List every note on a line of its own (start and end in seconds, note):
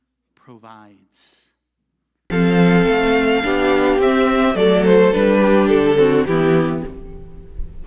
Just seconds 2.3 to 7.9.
2.30 2.87 F3
2.30 3.42 C4
2.30 3.44 A4
2.30 4.00 F5
2.87 3.43 A3
3.42 3.98 B3
3.42 3.99 D4
3.42 4.57 G4
3.98 4.55 C4
3.98 4.56 E5
4.55 5.11 F#3
4.55 5.11 A3
4.55 5.39 A4
4.55 4.84 D5
4.85 5.13 C5
5.13 5.70 G3
5.13 5.97 D4
5.13 5.68 B4
5.39 5.96 G4
5.68 6.26 D3
5.68 6.24 A4
5.97 6.25 C4
5.97 6.27 F#4
6.25 6.83 E3
6.25 6.86 B3
6.25 6.84 E4
6.25 6.82 G4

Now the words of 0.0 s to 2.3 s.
provides.